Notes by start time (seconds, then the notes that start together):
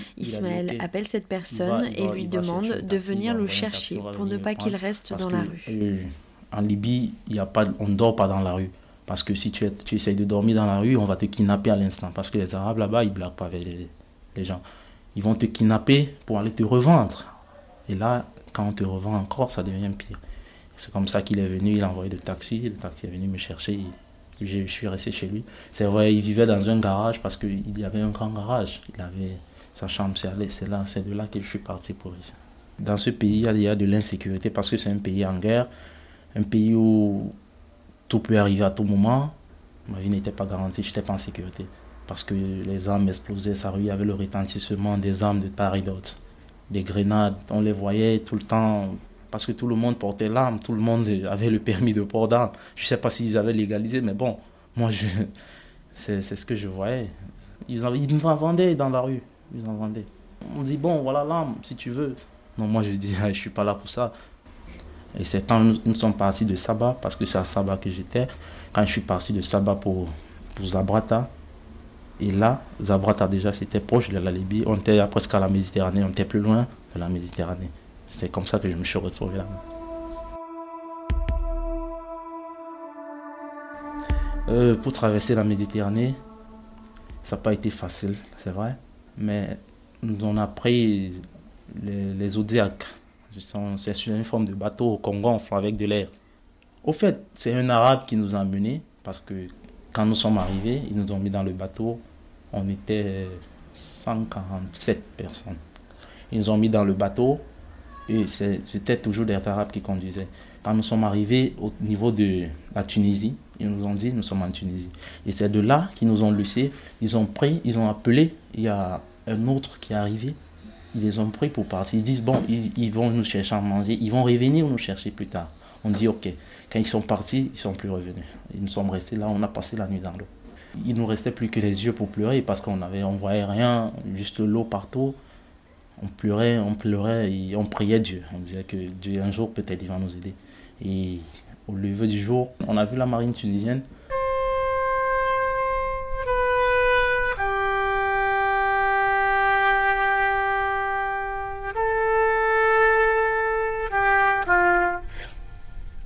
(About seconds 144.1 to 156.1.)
144.10 C5
146.25 B4
147.37 G4
151.75 A4
153.90 G4
154.46 F4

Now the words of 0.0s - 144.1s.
Ismaël appelle cette personne et lui demande de venir le chercher pour ne pas qu'il reste dans la rue. Euh, en Libye, y a pas, on ne dort pas dans la rue. Parce que si tu, tu essayes de dormir dans la rue, on va te kidnapper à l'instant. Parce que les Arabes là-bas, ils ne blaguent pas avec les, les gens. Ils vont te kidnapper pour aller te revendre. Et là, quand on te revend encore, ça devient pire. C'est comme ça qu'il est venu, il a envoyé le taxi, le taxi est venu me chercher, je suis resté chez lui. C'est vrai, il vivait dans un garage parce qu'il y avait un grand garage, il avait sa chambre, c'est là, c'est de là que je suis parti pour ici. Dans ce pays, il y a de l'insécurité parce que c'est un pays en guerre, un pays où tout peut arriver à tout moment. Ma vie n'était pas garantie, je n'étais pas en sécurité. Parce que les armes explosaient, sa rue avait le retentissement des armes de part et d'autre. Des grenades, on les voyait tout le temps parce que tout le monde portait l'arme, tout le monde avait le permis de port d'armes. Je ne sais pas s'ils avaient légalisé, mais bon, moi, je, c'est, ce que je voyais. Ils, en, ils nous en vendaient dans la rue. Ils en vendaient. On dit, bon, voilà l'arme, si tu veux. Non, moi, je dis, je ne suis pas là pour ça. Et c'est quand nous, sommes partis de Saba, parce que c'est à Saba que j'étais, quand je suis parti de Saba pour, pour Zabrata, et là, Zabrata déjà c'était proche de la Libye, on était presque à la Méditerranée, on était plus loin de la Méditerranée. C'est comme ça que je me suis retrouvé là. Euh, pour traverser la Méditerranée, ça n'a pas été facile, c'est vrai, mais nous on a pris les, les Zodiacs. C'est une forme de bateau qu'on gonfle avec de l'air. Au fait, c'est un arabe qui nous a menés parce que quand nous sommes arrivés, ils nous ont mis dans le bateau. On était 147 personnes. Ils nous ont mis dans le bateau et c'était toujours des arabes qui conduisaient. Quand nous sommes arrivés au niveau de la Tunisie, ils nous ont dit nous sommes en Tunisie. Et c'est de là qu'ils nous ont laissé. Ils ont pris, ils ont appelé. Il y a un autre qui est arrivé ils les ont pris pour partir. Ils disent, bon, ils, vont nous chercher à manger, ils vont revenir nous chercher plus tard. On dit, ok. Quand ils sont partis, ils ne sont plus revenus. Ils nous sommes restés là, on a passé la nuit dans l'eau. Il nous restait plus que les yeux pour pleurer parce qu'on avait, on voyait rien, juste l'eau partout. On pleurait, on pleurait et on priait Dieu. On disait que Dieu, un jour, peut-être, il va nous aider. Et au lever du jour, on a vu la marine tunisienne.